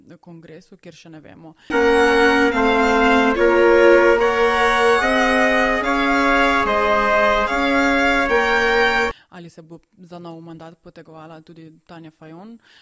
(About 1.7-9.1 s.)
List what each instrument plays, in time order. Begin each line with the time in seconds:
1.70 bassoon A#3, viola C#4, trumpet A#4, violin F#5
2.51 bassoon A3, viola C4, trumpet C5, violin F5
3.35 bassoon A#3, viola F4, trumpet A#4, violin C#5
4.17 viola A#4, trumpet C#5, violin F#5
4.97 bassoon C4, viola G#4, trumpet D#5
5.80 bassoon C#4, trumpet C#5, violin F5
6.64 bassoon G#3, trumpet C5, violin D#5
7.46 bassoon C#4, trumpet C#5, violin F5
8.28 bassoon A#3, viola A#4, violin G5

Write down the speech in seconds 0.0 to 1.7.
kongresu, kjer še ne vemo,